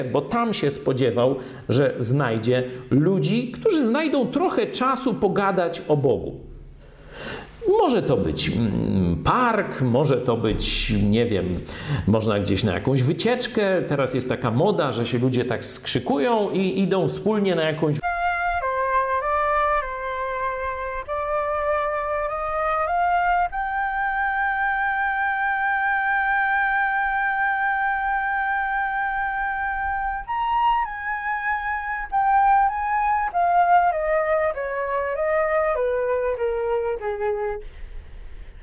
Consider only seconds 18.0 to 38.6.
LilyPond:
\new Staff \with { instrumentName = "flute" } { \time 4/4 \tempo 4 = 98 f''4 c''4 d''4 c''4~ | c''4 d''2 dis''4 | f''4 g''2.~ | g''1~ |
g''1 | ais''4 gis''2 g''4 | gis''4 f''4 dis''4 cis''4 | dis''4 b'4 ais'4 gis'4 | }